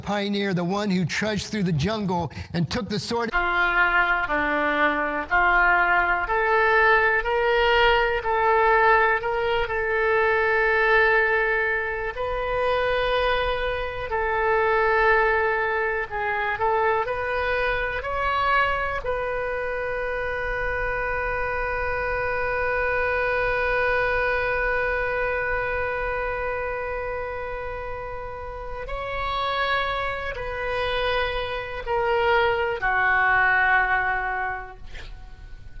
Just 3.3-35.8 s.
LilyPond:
\new Staff \with { instrumentName = "oboe" } { \time 4/4 \tempo 4 = 61 f'4 d'4 f'4 a'4 | ais'4 a'4 ais'8 a'4.~ | a'4 b'2 a'4~ | a'4 gis'8 a'8 b'4 cis''4 |
b'1~ | b'1~ | b'2 cis''4. b'8~ | b'4 ais'4 fis'2 | }